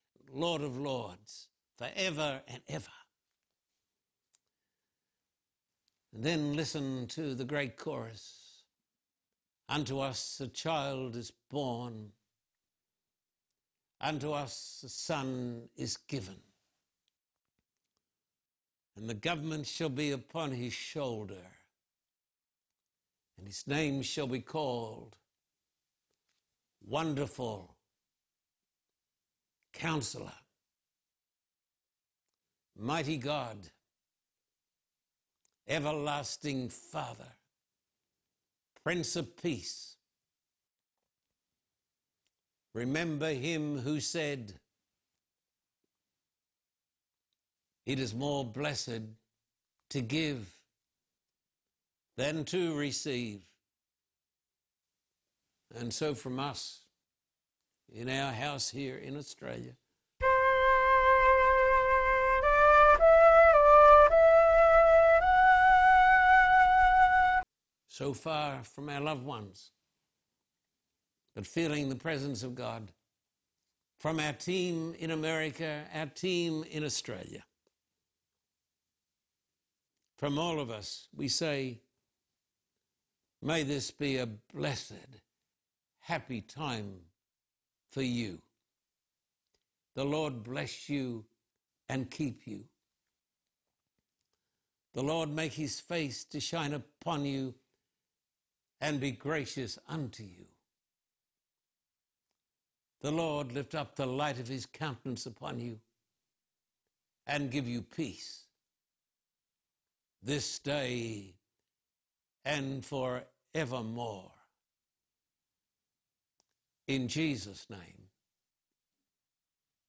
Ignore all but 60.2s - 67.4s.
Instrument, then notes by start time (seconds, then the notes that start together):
flute
60.22 C5
62.41 D5
62.99 E5
63.53 D5
64.09 E5
65.20 F#5